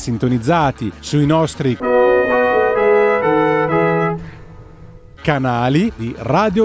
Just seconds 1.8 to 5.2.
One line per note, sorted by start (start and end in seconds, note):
1.80 2.27 B3
1.80 2.04 B3
1.80 2.28 F#4
1.80 2.75 D#5
2.04 2.26 C#4
2.26 2.50 B3
2.26 2.74 F#4
2.26 4.15 B4
2.52 2.75 A3
2.74 3.22 G#3
2.74 3.21 G#4
2.74 3.21 E5
3.21 3.68 D#3
3.21 3.68 A4
3.21 3.68 F#5
3.68 4.15 E3
3.68 4.17 G#4
3.68 4.15 E5